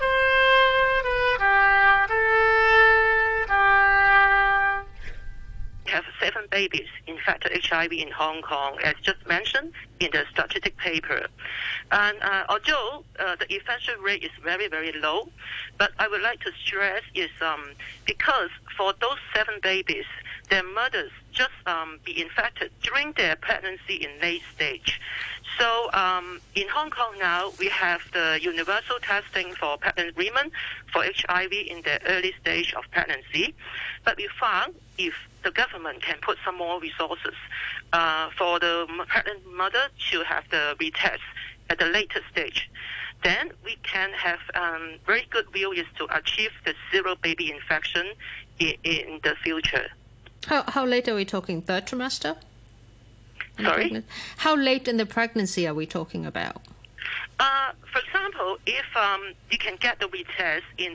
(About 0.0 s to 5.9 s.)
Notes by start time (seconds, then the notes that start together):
0.00 C5
1.03 B4
1.39 G4
2.08 A4
3.48 G4